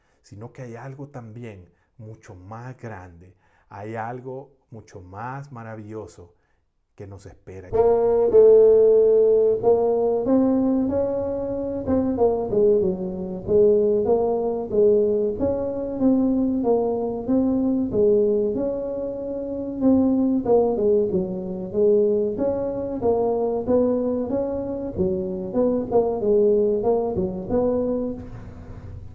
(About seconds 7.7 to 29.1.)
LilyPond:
\new Staff \with { instrumentName = "tuba" } { \time 4/4 \tempo 4 = 94 ais4 a2 ais4 | c'4 cis'4. c'8 ais8 gis8 | fis4 gis4 ais4 gis4 | cis'4 c'4 ais4 c'4 |
gis4 cis'2 c'4 | ais8 gis8 fis4 gis4 cis'4 | ais4 b4 cis'4 fis4 | b8 ais8 gis4 ais8 fis8 b4 | }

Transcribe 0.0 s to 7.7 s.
sino que hay algo también mucho más grande, hay algo mucho más maravilloso que nos espera.